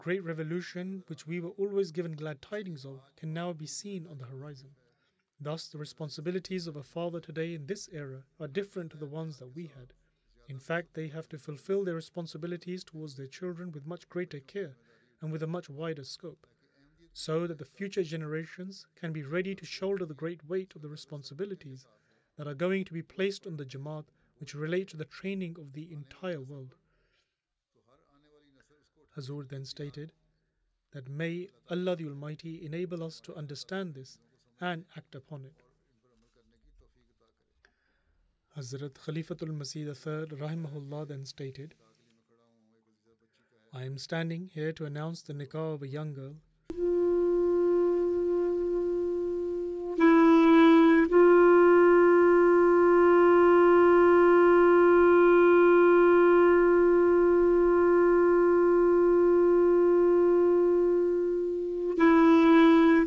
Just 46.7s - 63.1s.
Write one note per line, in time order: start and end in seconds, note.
46.70 49.97 F4
49.97 51.06 E4
51.08 61.97 F4
61.97 63.06 E4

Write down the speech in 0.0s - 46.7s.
great revolution, which we were always given glad tidings of, can now be seen on the horizon. Thus, the responsibilities of a father today in this era are different to the ones that we had. In fact, they have to fulfill their responsibilities towards their children with much greater care and with a much wider scope so that the future generations can be ready to shoulder the great weight of the responsibilities that are going to be placed on the Jamaat which relate to the training of the entire world. Hazur then stated that may Allah the Almighty enable us to understand this and act upon it. Hazrat Khalifatul Masih III Rahimahullah then stated, I am standing here to announce the nikah of a young girl